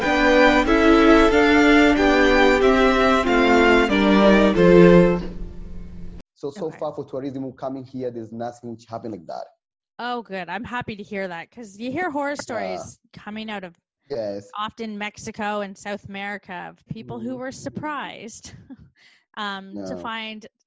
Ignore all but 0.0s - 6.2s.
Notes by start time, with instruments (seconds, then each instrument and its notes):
0.00 cello B3, viola D4, violin B4 G5
0.65 cello C#4, viola E4, violin A4 E5
1.30 cello D4, viola D4, violin F5
1.96 cello B3, violin G4 G5
2.61 cello C4, viola C4, violin E5
3.24 cello A3, violin F4 F5
3.88 cello G3, viola D4, violin A#4 D5
4.22 viola D#4
4.54 cello F3, viola F4, violin A4 C5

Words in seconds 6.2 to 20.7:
So so Okay. far for tourism coming here, there's nothing which happen like that. Oh, good. I'm happy to hear that because you hear horror stories coming out of Yes. often Mexico and South America of people who Mhm. were surprised um, to find